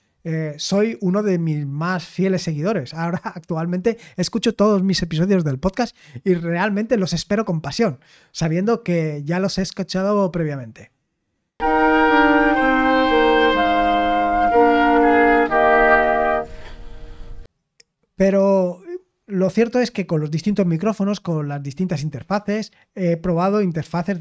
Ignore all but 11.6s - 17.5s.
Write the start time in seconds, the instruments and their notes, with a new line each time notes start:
11.60 clarinet D#4, bassoon D#4, oboe A#4, flute G5
12.08 bassoon D4
12.55 bassoon C4, oboe C5
13.08 bassoon A#3
13.53 bassoon G#3, flute F5
14.51 bassoon A#3, clarinet D4, oboe A#4
15.02 oboe G#4
15.47 bassoon D#3, clarinet A#3, oboe G4, flute D#5